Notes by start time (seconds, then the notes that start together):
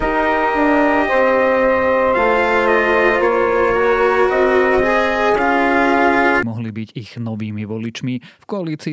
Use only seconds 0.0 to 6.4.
0.00 D#4 G4 A#4 D#5
0.54 D4
1.07 C4 C5
2.13 A3 F4 F5
2.67 D#5
3.19 A#3 C#5
3.74 F#4 A#4
4.29 C4 D#5
4.80 G#4
5.33 C#4 F4 F5